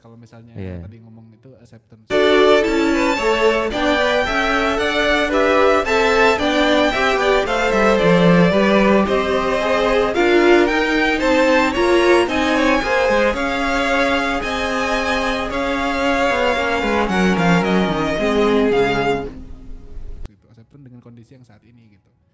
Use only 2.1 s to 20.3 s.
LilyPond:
<<
  \new Staff \with { instrumentName = "violin" } { \time 4/4 \tempo 4 = 112 d''4 a''2 g''4~ | g''4 fis''4 e''4 a''4 | g''2 f''8 e''8 d''4~ | d''4 dis''2 f''4 |
g''4 a''4 ais''4 gis''4~ | gis''4 f''2 gis''4~ | gis''4 f''2. | fis''8 f''8 dis''2 f''4 | }
  \new Staff \with { instrumentName = "violin" } { \time 4/4 a'4. b'8 cis''4 d''4 | e''4 d''4 b'4 e''4 | d''4 e''8 d''8 c''2 | b'4 c''2 ais'4~ |
ais'4 c''4 cis''4 dis''8 cis''8 | c''4 cis''2 dis''4~ | dis''4 cis''2~ cis''8 b'8 | ais'2 gis'2 | }
  \new Staff \with { instrumentName = "viola" } { \time 4/4 fis'4 e'4 a'4 d'8 b'8 | a'2 g'4 a'4 | d'4 g'4 a'2 | g'2 gis'4 f'4 |
dis'2 f'4 dis'4 | gis'1~ | gis'2. cis'4~ | cis'2 c'4 gis4 | }
  \new Staff \with { instrumentName = "cello" } { \time 4/4 d'4 cis'4 a4 b4 | cis'4 d'2 c'4 | b4 c'8 b8 a8 g8 f4 | g4 c'2 d'4 |
dis'4 c'4 ais4 c'4 | ais8 gis8 cis'2 c'4~ | c'4 cis'4. b8 ais8 gis8 | fis8 f8 fis8 dis8 gis4 cis4 | }
>>